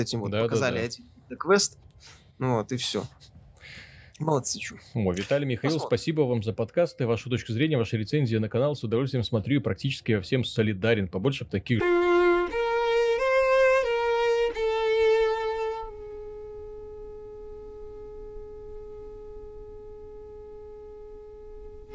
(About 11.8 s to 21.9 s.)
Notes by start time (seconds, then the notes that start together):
11.80 F4
12.51 A#4
13.18 C5
13.83 A#4
14.54 A4
15.88 G#4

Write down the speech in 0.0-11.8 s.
этим вот, да, показали да, да. эти квест. Ну вот, и все. Молодцы. О, Виталий Михаил, Посмотрим. спасибо вам за подкасты, вашу точку зрения, ваши рецензии на канал. С удовольствием смотрю и практически во всем солидарен. Побольше таких